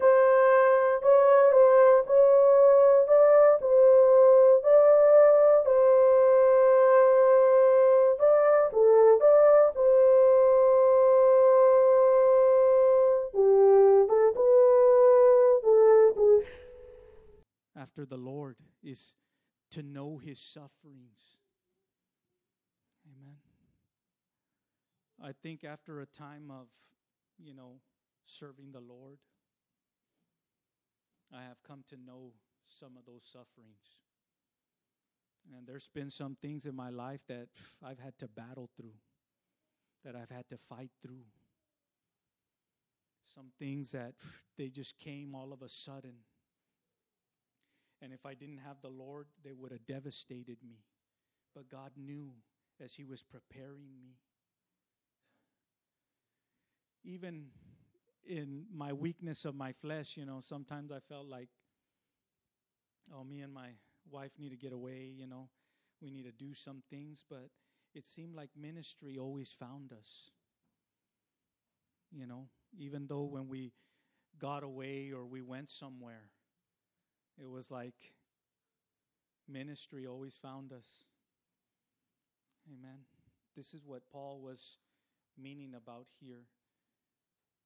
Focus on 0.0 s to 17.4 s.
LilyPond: \new Staff \with { instrumentName = "horn" } { \time 4/4 \tempo 4 = 117 c''2 cis''4 c''4 | cis''2 d''4 c''4~ | c''4 d''2 c''4~ | c''1 |
d''4 a'4 d''4 c''4~ | c''1~ | c''2 g'4. a'8 | b'2~ b'8 a'4 gis'8 | }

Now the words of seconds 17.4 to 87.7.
after the Lord is to know his sufferings. Amen. I think after a time of, you know, serving the Lord, I have come to know some of those sufferings. And there's been some things in my life that I've had to battle through, that I've had to fight through. Some things that they just came all of a sudden. And if I didn't have the Lord, they would have devastated me. But God knew as He was preparing me. Even in my weakness of my flesh, you know, sometimes I felt like, oh, me and my wife need to get away, you know, we need to do some things. But it seemed like ministry always found us. You know, even though when we got away or we went somewhere, it was like ministry always found us. Amen. This is what Paul was meaning about here